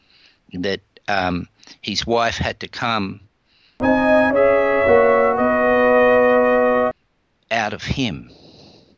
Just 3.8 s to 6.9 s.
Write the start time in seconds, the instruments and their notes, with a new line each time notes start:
3.80 tuba C4, trombone D#4, horn D#5, trumpet G#5
4.30 tuba C#4, trombone G#4, horn C#5, trumpet E5
4.86 tuba A#3, trombone F#4
5.35 tuba B3, horn B4, trumpet D#5